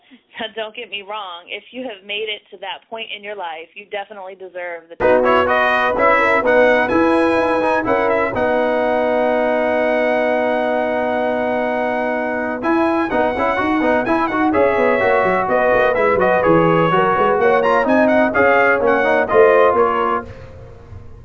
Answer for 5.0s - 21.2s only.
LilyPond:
<<
  \new Staff \with { instrumentName = "trumpet" } { \time 4/4 \tempo 4 = 126 b'8 cis''8 dis''4 e''4 fis''4 | gis''2 fis''8 e''8 fis''4~ | fis''1~ | fis''1 |
gis''4 fis''2 gis''8 fis''8 | e''2 dis''4 e''8 dis''8 | cis''2 fis''8 ais''8 gis''8 fis''8 | f''4 fis''4 dis''4 cis''4 | }
  \new Staff \with { instrumentName = "horn" } { \time 4/4 fis'4 b'4. ais'8 b'4~ | b'2 ais'4 b'4~ | b'1~ | b'1~ |
b'1 | cis''2 b'2~ | b'4 ais'8 b'8 cis''4 dis''4 | cis''2 c''4 ais'4 | }
  \new Staff \with { instrumentName = "trombone" } { \time 4/4 dis'8 e'8 fis'4 e'4 dis'4 | e'4. dis'8 e'4 dis'4~ | dis'1~ | dis'1 |
e'4 dis'8 e'8 fis'8 dis'8 e'8 fis'8 | gis'4 fis'2 e'8 fis'8 | gis'4 fis'4. f'8 dis'4 | gis'4 cis'8 dis'8 f'2 | }
  \new Staff \with { instrumentName = "tuba" } { \time 4/4 b2 cis'4 b4 | e'4 dis'4 cis'4 b4~ | b1~ | b1 |
e'4 b8 cis'8 dis'8 b8 e'8 dis'8 | cis'8 b8 ais8 fis8 b8 ais8 gis8 fis8 | e4 fis8 gis8 ais4 c'4 | cis'4 ais4 a4 ais4 | }
>>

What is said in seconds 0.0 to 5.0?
Now, don't get me wrong. If you have made it to that point in your life, you definitely deserve the